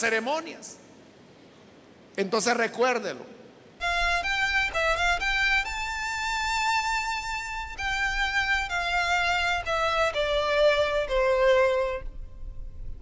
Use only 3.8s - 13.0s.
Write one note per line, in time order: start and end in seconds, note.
3.80 4.23 F5
4.23 4.70 G5
4.74 4.96 E5
4.96 5.19 F5
5.20 5.65 G5
5.65 7.75 A5
7.77 8.69 G5
8.69 9.62 F5
9.65 10.12 E5
10.13 11.07 D5
11.08 12.02 C5